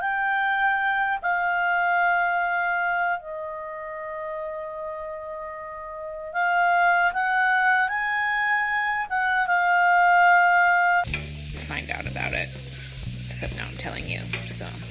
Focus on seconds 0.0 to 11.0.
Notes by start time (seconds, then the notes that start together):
0.00 G5
1.22 F5
3.19 D#5
6.33 F5
7.13 F#5
7.88 G#5
9.09 F#5
9.46 F5